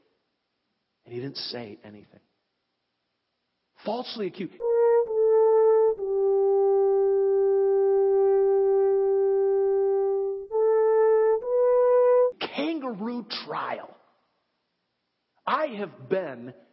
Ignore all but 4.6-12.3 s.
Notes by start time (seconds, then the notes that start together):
4.60 A#4
5.06 A4
5.97 G4
10.50 A4
11.41 B4